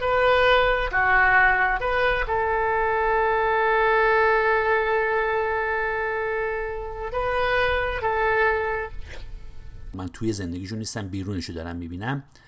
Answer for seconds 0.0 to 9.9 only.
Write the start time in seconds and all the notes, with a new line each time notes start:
0.00 B4
0.91 F#4
1.80 B4
2.27 A4
7.12 B4
8.01 A4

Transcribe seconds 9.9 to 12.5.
من توی زندگیشون نیستم بیرونشو دارم می‌بینم